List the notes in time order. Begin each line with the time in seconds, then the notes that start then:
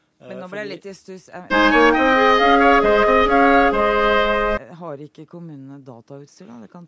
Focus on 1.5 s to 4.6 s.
1.50 G#3 D#4 C5 G#5
1.70 A#3 C#5
1.91 D#5 G5
1.97 C4
2.15 G#4
2.38 C#4 F5
2.59 C#5
2.81 G#3 C5 D#5
3.05 C4 D#5
3.25 C#4 C#5 F5
3.72 G#3 C5 D#5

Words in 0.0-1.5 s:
Men nå ble jeg litt i stuss.